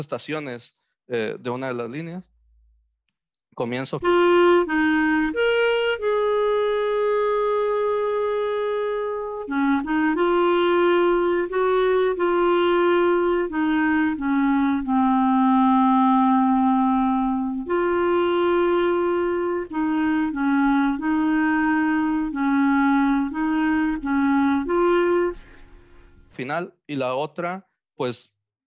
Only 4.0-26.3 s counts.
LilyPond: \new Staff \with { instrumentName = "clarinet" } { \time 4/4 \tempo 4 = 90 f'4 dis'4 ais'4 gis'4~ | gis'1~ | gis'16 cis'8 dis'8 f'2 fis'8.~ | fis'16 f'2 dis'4 cis'8.~ |
cis'16 c'2.~ c'8.~ | c'8 f'2. dis'8~ | dis'8 cis'4 dis'2 cis'8~ | cis'4 dis'4 cis'4 f'4 | }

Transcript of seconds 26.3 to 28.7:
final. Y la otra, pues,